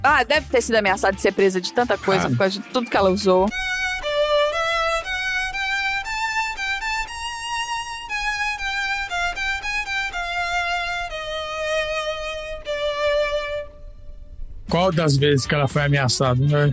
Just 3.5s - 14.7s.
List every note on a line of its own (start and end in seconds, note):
3.50 4.01 F#5
4.02 4.52 D5
4.52 5.03 E5
5.03 5.52 F#5
5.52 6.03 G5
6.04 6.55 A5
6.56 6.80 G5
6.80 7.06 A5
7.07 8.09 A#5
8.09 8.58 G#5
8.58 9.08 G5
9.09 9.34 F5
9.35 9.61 G5
9.62 9.85 G#5
9.85 10.11 G5
10.12 11.09 F5
11.09 12.62 D#5
12.65 13.67 D5